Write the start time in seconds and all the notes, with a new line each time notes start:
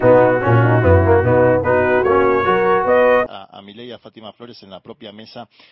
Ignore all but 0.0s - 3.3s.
0.00 B2 B3 D#4 F#4
0.41 A#2 C#4
0.62 D#4
0.81 F#2 B3 E4
1.05 A#3
1.23 B2 B3 D#4
1.62 B3 D#4 F#4 B4
2.03 A#3 C#4 C#5
2.44 F#3 F#4 A#4
2.84 B3 B4 D#5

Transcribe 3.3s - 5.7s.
A, a Milei y a Fátima Flores en la propia mesa